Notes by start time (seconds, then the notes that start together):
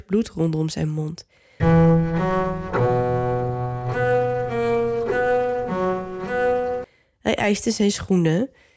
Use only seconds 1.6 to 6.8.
1.61 E3
2.17 F#3
2.77 B2
3.91 B3
4.49 A#3
5.11 B3
5.69 F#3
6.26 B3